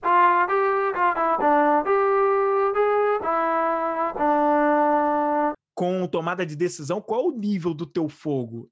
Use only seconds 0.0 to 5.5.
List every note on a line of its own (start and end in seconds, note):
0.04 0.48 F4
0.48 0.94 G4
0.94 1.16 F4
1.16 1.39 E4
1.40 1.85 D4
1.85 2.74 G4
2.74 3.20 G#4
3.22 4.15 E4
4.18 5.55 D4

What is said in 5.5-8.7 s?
com tomada de decisão, qual é o nível do teu fogo?